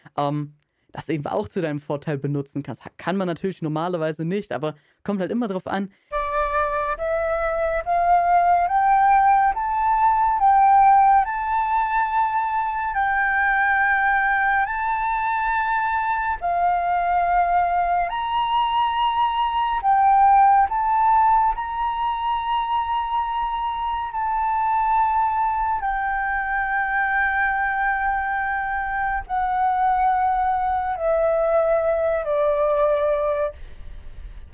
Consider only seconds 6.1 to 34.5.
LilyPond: \new Staff \with { instrumentName = "flute" } { \time 4/4 \tempo 4 = 70 d''4 e''4 f''4 g''4 | a''4 g''4 a''2 | g''2 a''2 | f''2 ais''2 |
g''4 a''4 ais''2~ | ais''4 a''2 g''4~ | g''2. fis''4~ | fis''4 e''4. d''4. | }